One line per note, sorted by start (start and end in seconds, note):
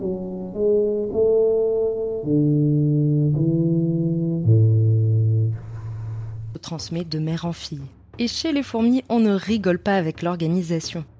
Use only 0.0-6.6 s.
0.00 0.54 F#3
0.54 1.09 G#3
1.12 2.23 A3
2.23 3.34 D3
3.35 4.44 E3
4.44 5.55 A2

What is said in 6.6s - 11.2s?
transmet de mère en fille. Et chez les fourmis, on ne rigole pas avec l'organisation.